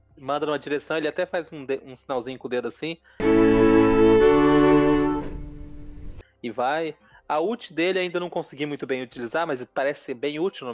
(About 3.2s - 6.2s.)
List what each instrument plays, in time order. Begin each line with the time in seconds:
3.20 cello A2, viola C#4, violin E4 A4
4.18 cello D3, viola D4, violin F#4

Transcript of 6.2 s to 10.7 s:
e vai. A ult dele ainda não consegui muito bem utilizar, mas parece ser bem útil no